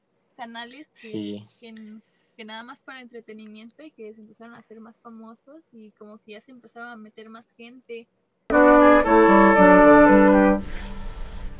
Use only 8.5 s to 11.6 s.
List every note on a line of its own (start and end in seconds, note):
8.50 9.02 B3
8.50 9.02 D4
8.50 8.77 F#4
8.50 9.03 D5
8.80 9.03 G#4
9.03 9.27 A3
9.03 9.56 E4
9.03 10.32 A4
9.03 9.55 C#5
9.27 9.53 G3
9.55 9.83 F#3
9.55 10.59 D4
9.55 10.06 D5
9.84 10.07 D3
10.06 10.59 G3
10.06 10.57 B4
10.32 10.58 G4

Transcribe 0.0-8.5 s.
Canales que, Sí. que, que nada más para entretenimiento y que se empezaron a hacer más famosos y como que ya se empezaron a meter más gente.